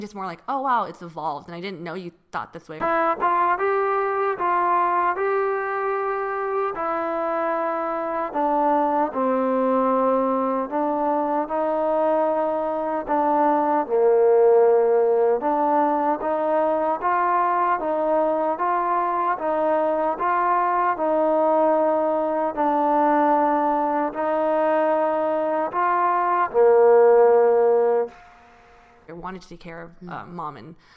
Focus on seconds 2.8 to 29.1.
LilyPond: \new Staff \with { instrumentName = "trombone" } { \time 4/4 \tempo 4 = 76 e'8 f'8 g'4 f'4 g'4~ | g'4 e'2 d'4 | c'2 d'4 dis'4~ | dis'4 d'4 ais2 |
d'4 dis'4 f'4 dis'4 | f'4 dis'4 f'4 dis'4~ | dis'4 d'2 dis'4~ | dis'4 f'4 ais2 | }